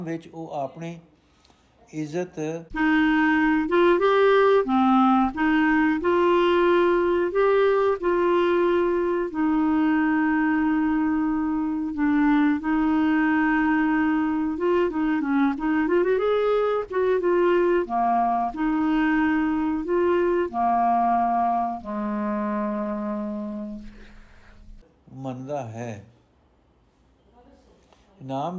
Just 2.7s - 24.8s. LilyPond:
\new Staff \with { instrumentName = "clarinet" } { \time 4/4 \tempo 4 = 91 dis'4. f'8 g'4 c'4 | dis'4 f'2 g'4 | f'2 dis'2~ | dis'2 d'4 dis'4~ |
dis'2 f'8 dis'8 cis'8 dis'8 | f'16 fis'16 gis'4 fis'8 f'4 ais4 | dis'2 f'4 ais4~ | ais4 gis2. | }